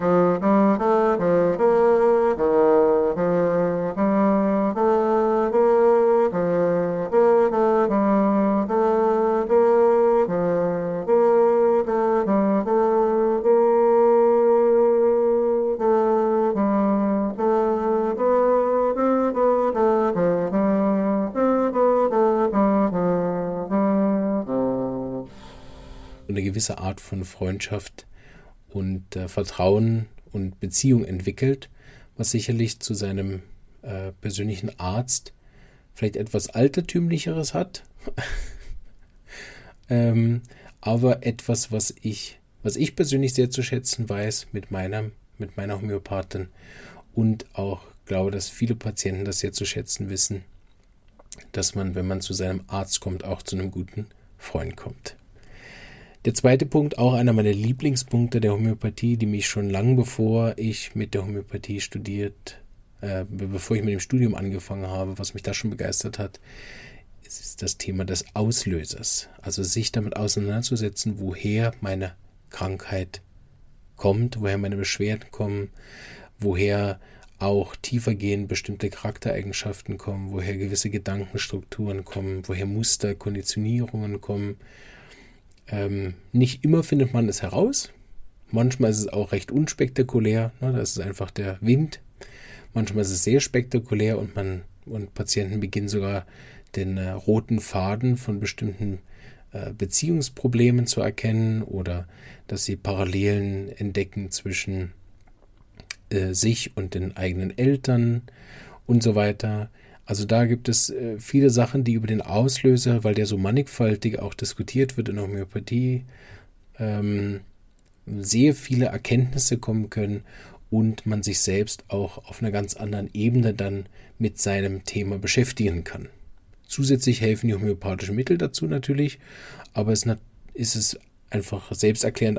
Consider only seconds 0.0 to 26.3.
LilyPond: \new Staff \with { instrumentName = "bassoon" } { \time 4/4 \tempo 4 = 76 f8 g8 a8 f8 ais4 dis4 | f4 g4 a4 ais4 | f4 ais8 a8 g4 a4 | ais4 f4 ais4 a8 g8 |
a4 ais2. | a4 g4 a4 b4 | c'8 b8 a8 f8 g4 c'8 b8 | a8 g8 f4 g4 c4 | }